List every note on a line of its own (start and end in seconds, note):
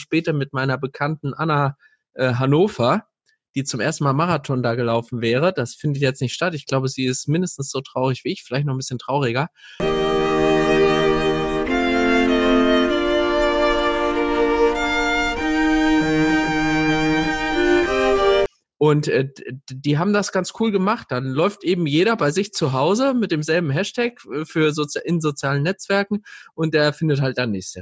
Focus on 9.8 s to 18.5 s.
9.80 11.66 D#3
9.80 11.65 A#3
9.80 11.66 G4
9.80 11.66 D#5
11.65 12.89 A3
11.65 12.88 C4
11.65 14.76 F4
11.65 12.28 F5
12.28 12.89 D#5
12.88 15.36 A#3
12.88 15.36 D4
12.88 14.13 D5
14.14 14.75 A#4
14.75 17.84 A#4
14.75 15.35 F5
15.35 17.55 D#4
15.35 16.01 D#4
15.35 18.45 G5
16.01 16.29 D#3
16.29 16.45 D#4
16.46 17.24 D#3
17.25 17.54 D#4
17.54 17.85 D4
17.54 17.85 F4
17.84 18.16 C4
17.84 18.46 G4
17.84 18.15 D#5
18.16 18.46 A#3
18.16 18.46 D5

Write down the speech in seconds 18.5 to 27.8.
Und äh, die haben das ganz cool gemacht. Dann läuft eben jeder bei sich zu Hause mit demselben Hashtag äh, für Sozi in sozialen Netzwerken und der findet halt dann nächstes Jahr